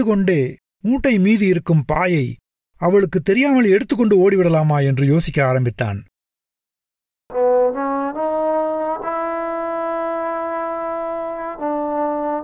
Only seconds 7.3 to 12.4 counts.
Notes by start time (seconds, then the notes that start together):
7.30 B3
7.73 C#4
8.14 D#4
9.02 E4
11.59 D4